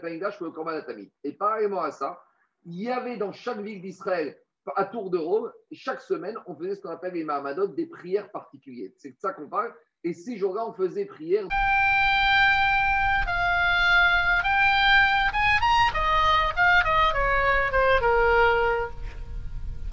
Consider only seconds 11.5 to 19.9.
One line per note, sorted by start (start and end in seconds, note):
11.50 13.26 G5
13.26 14.43 F5
14.43 15.32 G5
15.32 15.61 G#5
15.61 15.90 A#5
15.93 16.53 D#5
16.56 16.84 F5
16.84 17.13 D#5
17.13 17.71 C#5
17.71 18.01 C5
18.01 18.90 A#4